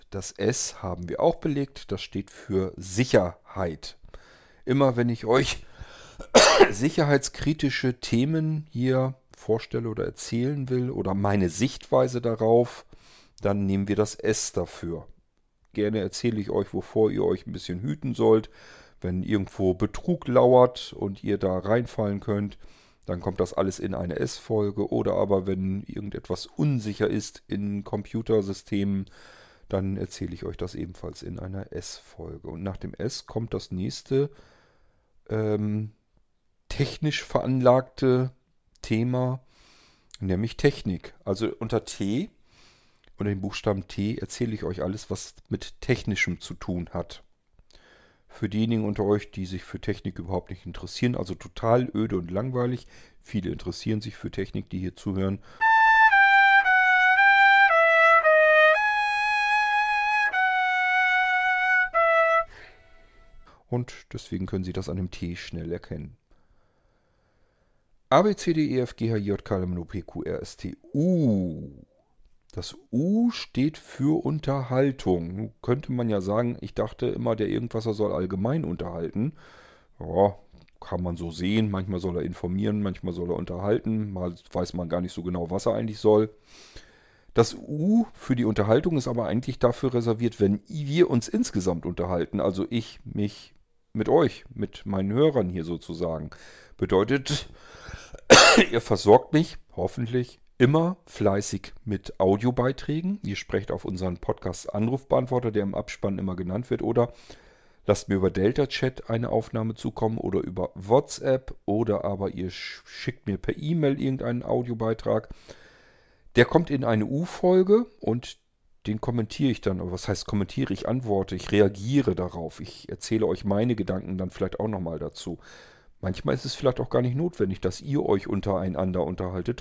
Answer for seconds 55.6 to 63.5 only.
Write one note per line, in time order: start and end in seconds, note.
55.60 56.10 A5
56.10 56.63 G5
56.64 57.17 F#5
57.17 57.69 G5
57.69 58.21 E5
58.23 58.74 D#5
58.74 60.32 G#5
60.32 61.90 F#5
61.93 62.46 E5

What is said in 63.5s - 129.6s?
und deswegen können sie das an dem T schnell erkennen. A, B, C, D, E, F, G, H, J, K, L, M, N, O, P, Q, R, S, T, U. Das U steht für Unterhaltung. Nun könnte man ja sagen, ich dachte immer, der Irgendwasser soll allgemein unterhalten. Ja, kann man so sehen. Manchmal soll er informieren, manchmal soll er unterhalten. Mal weiß man gar nicht so genau, was er eigentlich soll. Das U für die Unterhaltung ist aber eigentlich dafür reserviert, wenn wir uns insgesamt unterhalten. Also ich mich mit euch, mit meinen Hörern hier sozusagen. Bedeutet, ihr versorgt mich hoffentlich immer fleißig mit Audiobeiträgen. Ihr sprecht auf unseren Podcast Anrufbeantworter, der im Abspann immer genannt wird, oder lasst mir über Delta Chat eine Aufnahme zukommen oder über WhatsApp oder aber ihr schickt mir per E-Mail irgendeinen Audiobeitrag. Der kommt in eine U-Folge und den kommentiere ich dann. Was heißt kommentiere? Ich antworte, ich reagiere darauf. Ich erzähle euch meine Gedanken dann vielleicht auch nochmal dazu. Manchmal ist es vielleicht auch gar nicht notwendig, dass ihr euch untereinander unterhaltet.